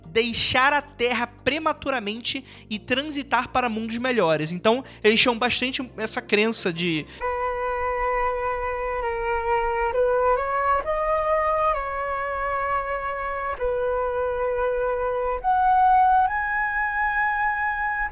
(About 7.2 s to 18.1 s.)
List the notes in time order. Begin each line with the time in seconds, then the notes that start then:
7.20 B4
9.01 A#4
9.93 B4
10.36 C#5
10.84 D#5
11.74 C#5
13.58 B4
15.41 F#5
16.27 G#5